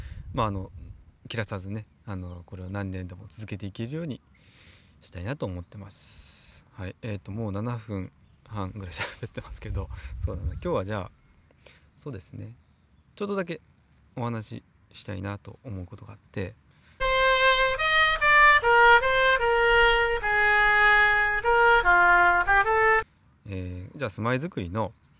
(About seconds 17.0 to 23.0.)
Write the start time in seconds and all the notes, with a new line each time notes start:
17.00 C5
17.78 D#5
18.20 D5
18.62 A#4
19.01 C5
19.39 A#4
20.21 G#4
21.43 A#4
21.83 F4
22.46 G4
22.64 A4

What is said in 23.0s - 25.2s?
えー、じゃあ住まいづくりの、